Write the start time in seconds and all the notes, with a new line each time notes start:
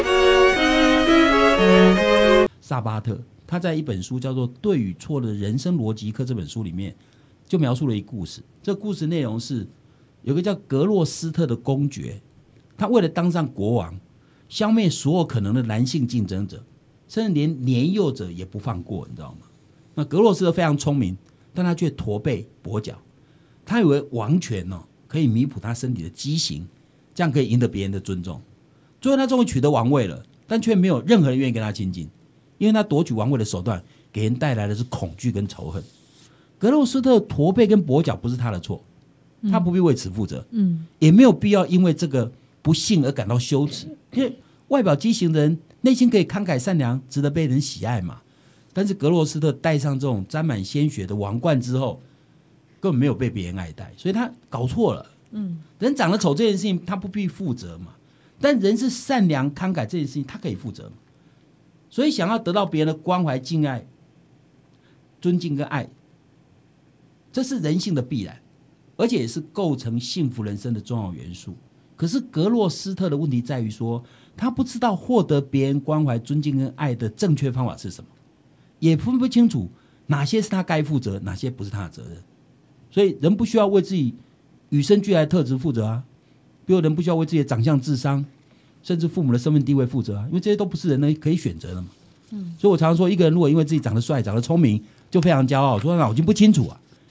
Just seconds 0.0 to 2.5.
0.00 A#3 F#4 C#5 F#5
0.55 C4 D#4 D#5
1.04 C#4 E4 E5
1.28 G#4 C#5
1.56 F#3 A4 D#5
1.95 G#3 G#4 C5
2.23 F#4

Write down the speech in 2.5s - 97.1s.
萨巴特他在一本书叫做《对与错的人生逻辑课》这本书里面，就描述了一故事。这故事内容是，有个叫格洛斯特的公爵，他为了当上国王，消灭所有可能的男性竞争者，甚至连年幼者也不放过，你知道吗？那格洛斯特非常聪明，但他却驼背跛脚。他以为王权哦可以弥补他身体的畸形，这样可以赢得别人的尊重。最后他终于取得王位了，但却没有任何人愿意跟他亲近。因为他夺取王位的手段给人带来的是恐惧跟仇恨。格洛斯特驼背跟跛脚不是他的错，他不必为此负责，嗯，也没有必要因为这个不幸而感到羞耻。因为外表畸形的人内心可以慷慨善良，值得被人喜爱嘛。但是格洛斯特戴上这种沾满鲜血的王冠之后，根本没有被别人爱戴，所以他搞错了。嗯，人长得丑这件事情他不必负责嘛，但人是善良慷慨这件事情他可以负责嘛。所以，想要得到别人的关怀、敬爱、尊敬跟爱，这是人性的必然，而且也是构成幸福人生的重要元素。可是，格洛斯特的问题在于说，他不知道获得别人关怀、尊敬跟爱的正确方法是什么，也分不清楚哪些是他该负责，哪些不是他的责任。所以，人不需要为自己与生俱来的特质负责啊，比如人不需要为自己的长相、智商。甚至父母的身份地位负责啊，因为这些都不是人呢可以选择的嘛。嗯，所以我常常说，一个人如果因为自己长得帅、长得聪明，就非常骄傲，说他脑筋不清楚啊，